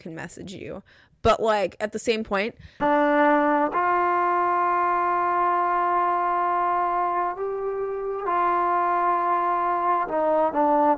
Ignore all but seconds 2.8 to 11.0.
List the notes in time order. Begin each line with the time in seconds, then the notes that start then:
2.80 D4
3.73 F4
7.36 G4
8.25 F4
10.08 D#4
10.53 D4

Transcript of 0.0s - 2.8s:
can message you. But like at the same point,